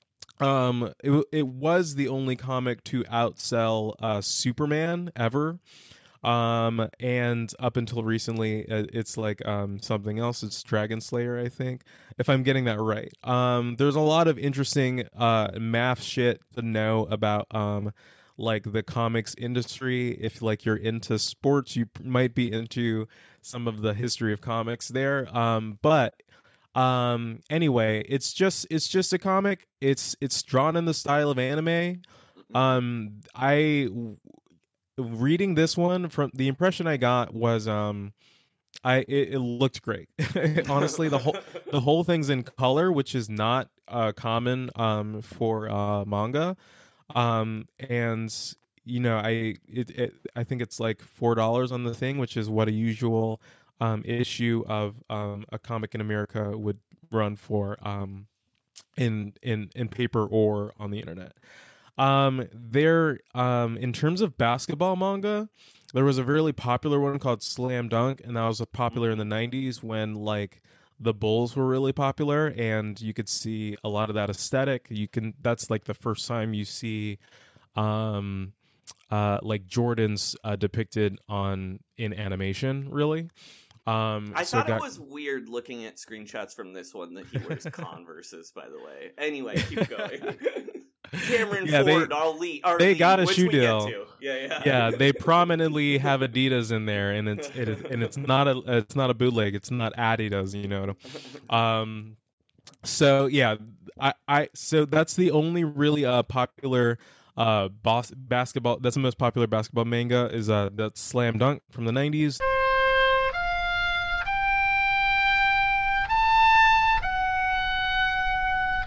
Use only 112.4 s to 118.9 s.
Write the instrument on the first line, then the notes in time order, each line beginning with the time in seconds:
oboe
112.40 C5
113.32 F5
114.25 G5
116.08 A5
117.02 F#5